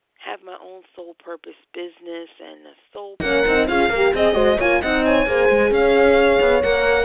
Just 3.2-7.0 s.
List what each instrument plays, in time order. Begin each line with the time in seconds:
3.20 cello A#3, horn C#4 A#4, violin F#5
3.46 cello C4, horn D#4
3.67 cello C#4, horn F4 G#4, violin F5
3.89 cello A#3, horn A#4
3.95 horn G4
4.14 cello C4, horn G#4 D#5, violin D#5
4.33 cello G#3, horn F#4 C5
4.56 cello A#3, horn F4 C#5, violin G#5
4.81 cello C4, horn D#4 D#5, violin F#5
5.05 horn C#5, violin G#5
5.26 cello A#3, horn G#4 C5
5.49 cello G#3
5.70 cello C#4, horn C#5, violin F5
6.40 cello B3
6.62 cello A#3, horn A#4, violin F#5